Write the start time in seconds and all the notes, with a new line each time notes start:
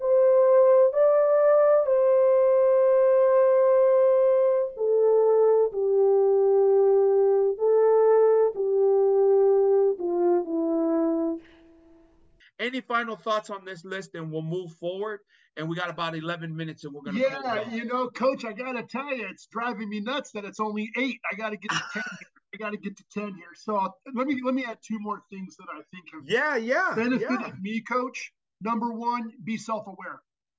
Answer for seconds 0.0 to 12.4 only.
0.00 C5
0.93 D5
1.86 C5
4.77 A4
5.72 G4
7.58 A4
8.55 G4
9.98 F4
10.44 E4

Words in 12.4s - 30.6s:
Any final thoughts on this list? And we'll move forward. And we got about 11 minutes and we're going to. Yeah, you know, coach, I got to tell you, it's driving me nuts that it's only eight. I got to get to 10. I got to get to 10 here. So let me let me add two more things that I think have yeah, yeah, benefited yeah. me, coach. Number one, be self aware.